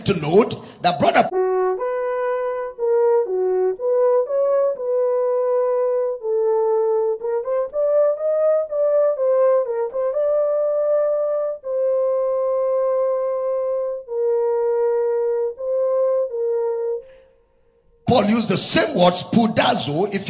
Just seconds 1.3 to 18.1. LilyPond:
\new Staff \with { instrumentName = "horn" } { \time 4/4 \tempo 4 = 122 fis'4 b'2 ais'4 | fis'4 b'4 cis''4 b'4~ | b'2 a'2 | ais'8 c''8 d''4 dis''4 d''4 |
c''4 ais'8 c''8 d''2~ | d''4 c''2.~ | c''2 ais'2~ | ais'4 c''4. ais'4. | }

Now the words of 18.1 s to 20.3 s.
Paul used the same word spoudazo. If